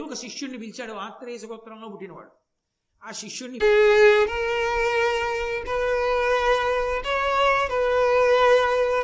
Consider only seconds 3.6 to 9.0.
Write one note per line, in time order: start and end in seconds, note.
3.60 4.27 G#4
4.27 5.63 A#4
5.65 7.02 B4
7.04 7.69 C#5
7.69 9.04 B4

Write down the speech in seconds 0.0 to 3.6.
ఒక శిష్యుణ్ణి పిలిచాడు. ఆత్రేయ గోత్రంలో పుట్టినవాడు. ఆ శిష్యుణ్ణి